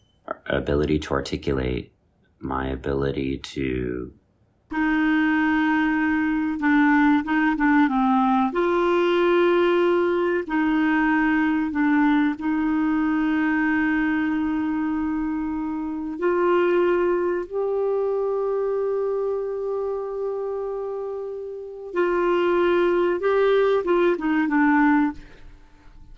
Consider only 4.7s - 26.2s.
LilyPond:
\new Staff \with { instrumentName = "clarinet" } { \time 4/4 \tempo 4 = 94 dis'2. d'4 | dis'8 d'8 c'4 f'2~ | f'4 dis'2 d'4 | dis'1~ |
dis'2 f'2 | g'1~ | g'2. f'4~ | f'4 g'4 f'8 dis'8 d'4 | }